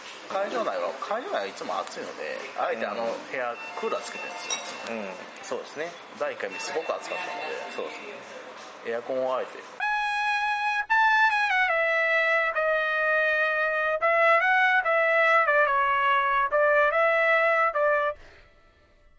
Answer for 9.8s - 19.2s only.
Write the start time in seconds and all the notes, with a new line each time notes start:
9.80 G#5
10.89 A5
11.30 G#5
11.50 F#5
11.69 E5
12.54 D#5
14.00 E5
14.40 F#5
14.84 E5
15.46 D5
15.66 C#5
16.51 D5
16.91 E5
17.73 D5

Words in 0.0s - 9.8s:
会場内は会場内はいつも暑いのであえてあの部屋クーラーつけてるんですよ。うん。そうですね。第1回目すごく暑かったのでそうです ねエアコンをあえて